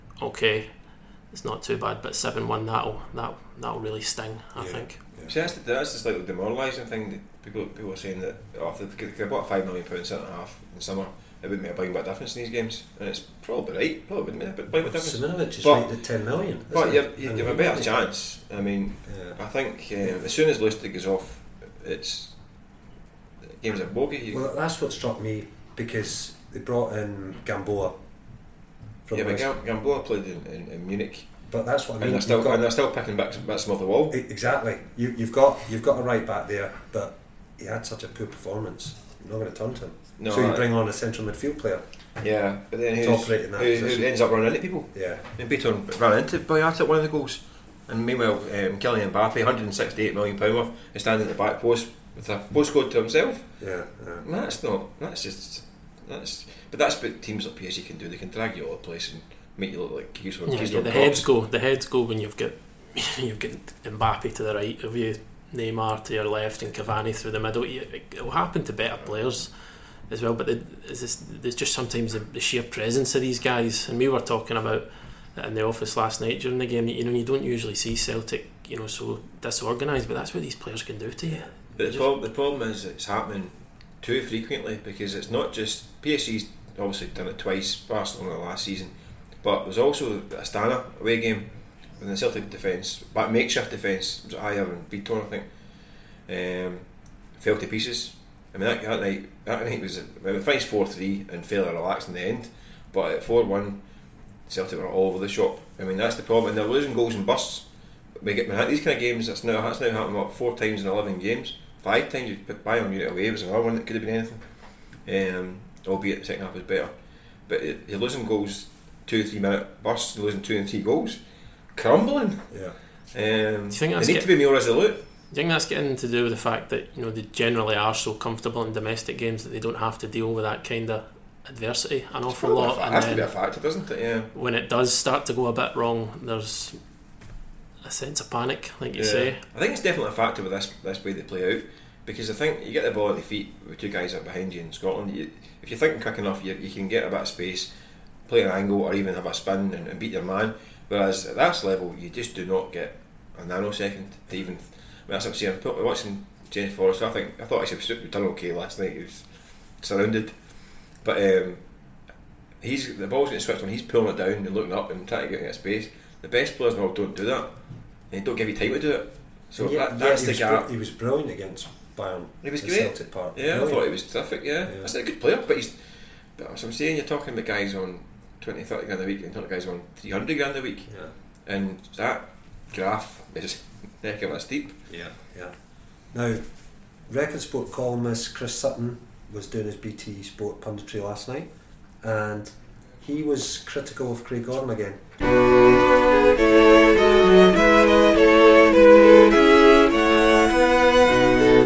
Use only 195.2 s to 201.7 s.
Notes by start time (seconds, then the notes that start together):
195.20 B2 D4 F#4 B4
195.78 B3
196.10 G#4
196.36 A3 E4 A4 C#5
196.97 G#3 F#4 D#5
197.23 F#3
197.52 G#3 E4 B4 E5
197.87 D#5
198.14 A3 A4 C#5
198.72 G#3 B4
199.02 A4
199.30 C#4 G#4 E5
199.89 A3 C#5 F#5
200.48 B3 B4
201.07 B2 D#4
201.39 A4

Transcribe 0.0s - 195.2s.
Okay, it's not too bad, but seven-one that'll that that'll really sting. I yeah. think. Yeah. See, that's, the, that's the slightly demoralising thing. That people people are saying that oh, if they've bought a five million pound centre half in summer, it wouldn't make a big bit difference in these games, and it's probably right. Probably wouldn't make a big difference. Simunovic is but, right ten million. But you have a better chance. I mean, yeah. I think um, as soon as Lustig goes off, it's games at bogey. Well, that's what struck me because they brought in Gamboa. yeah, but Gam- Gamboa played in, in, in, Munich. But that's what I mean. And they're still, got, and they're still picking bits, bits off the wall. Exactly. You, you've got you've got a right back there, but he had such a poor performance. You're not going to turn to him. No, so you bring on a central midfield player. Yeah, but then who's, who, who ends up running into people. Yeah. And Bitton ran into Boyata at one of the goals. And meanwhile, um, Kylian Mbappe, 168 million pound worth, is standing at the back post with a postcode to himself. Yeah, yeah. that's not. That's just. That's. But that's what teams like PSG can do. They can drag you all the place and make you look like keystone. Yeah, yeah the heads go. The heads go when you've got you've got Mbappe to the right of you, Neymar to your left, and Cavani through the middle. It will happen to better players as well. But there's just sometimes the, the sheer presence of these guys, and we were talking about in the office last night during the game. You know, you don't usually see Celtic, you know, so disorganised, but that's what these players can do to you. But the, the problem is it's happening too frequently because it's not just PSG's obviously done it twice, Barcelona last season, but there's also the Astana away game with the Celtic defence, but makeshift defence, was Ajer and Bitton, I think, um, fell to pieces. I mean, that, that night, that night was, well, it finished 4 3 and fairly relaxed in the end, but at 4 1, Celtic were all over the shop. I mean, that's the problem, and they're losing goals and busts. We get these kind of games. That's now that's now happened what four times in eleven games five times you put Bayern Munich away it was another one that could have been anything. Um, albeit the second half was better. But you're losing goals two or three minute busts, losing two and three goals, crumbling. Yeah. Um, Do you think they need get, to be more resolute. Do you think that's getting to do with the fact that you know they generally are so comfortable in domestic games that they don't have to deal with that kind of adversity an awful lot? It has to be a factor, doesn't it? Yeah. When it does start to go a bit wrong, there's a sense of panic, like you yeah. say. I think it's definitely a factor with this this way they play out because I think you get the ball at the feet with two guys up behind you in Scotland. You, if you're thinking quick enough, you, you can get a bit of space, play an angle, or even have a spin and, and beat your man. Whereas at that level, you just do not get a nanosecond to even. I mean, what I'm saying. I'm watching James Forrest, I think I thought I should have done okay last night. He was surrounded, but um, he's the ball's getting switched on. He's pulling it down and looking up and trying to get in space. The best players in the world don't do that. They don't give you time to do it. So yeah, that, that's yeah, the gap. Br- he was brilliant against Bayern. He was great. Celtic part. Yeah, brilliant. I thought he was terrific. Yeah, yeah. that's a good player. But he's. But as I'm saying, you're talking about guys on 20, 30 grand a week, and talking guys on 300 grand a week. Yeah. And that graph is neck of a steep. Yeah, yeah. Now, Record Sport columnist Chris Sutton was doing his BT Sport punditry last night, and he was critical of Craig Gordon again